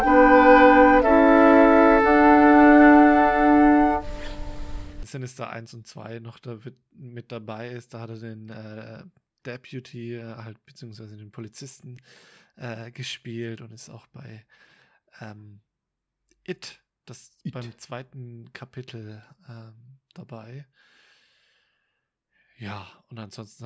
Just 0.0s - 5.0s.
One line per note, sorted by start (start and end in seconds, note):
0.00 1.02 B3
0.00 1.04 D4
0.00 1.03 B4
0.00 1.00 G5
1.01 2.02 C#4
1.01 2.01 E4
1.01 4.03 A4
1.01 2.01 E5
2.01 4.01 D4
2.01 4.03 D4
2.01 4.03 F#5